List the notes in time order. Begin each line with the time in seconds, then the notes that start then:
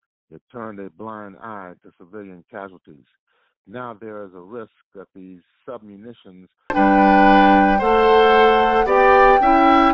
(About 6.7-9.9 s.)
6.70 G3 D4 B4 G5
7.78 A3 A4 C5 F#5
8.85 B3 G4 D5 G5
9.40 C#4 E4 E5